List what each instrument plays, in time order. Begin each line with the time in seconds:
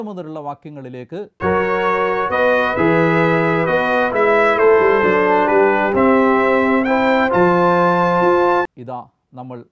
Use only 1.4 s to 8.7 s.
1.40 tuba F#3, trombone F#4, horn A#4, trumpet C#5
2.29 tuba B3, horn B4, trumpet D#5
2.76 tuba E3, trombone G#4, trumpet E5
3.66 tuba B3, trombone F#4, trumpet D#5
4.11 tuba G#3, trombone E4, trumpet E5
4.56 tuba A3, horn A4, trumpet C5
4.79 tuba G3
5.02 tuba F#3, trombone D4
5.45 tuba G3, horn G4, trumpet B4
5.94 tuba C4, trombone C4, trumpet E5
6.84 trombone E4, horn C5, trumpet G5
7.30 tuba F3, trombone F4, trumpet A5
8.21 tuba F4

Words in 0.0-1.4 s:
മുതലുള്ള വാക്യങ്ങളിലേക്ക്